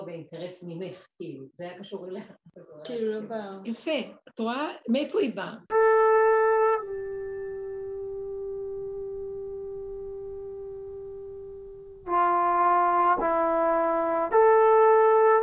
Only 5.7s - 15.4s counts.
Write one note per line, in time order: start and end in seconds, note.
5.70 6.80 A4
6.80 12.06 G4
12.06 13.17 F4
13.20 14.31 E4
14.31 15.42 A4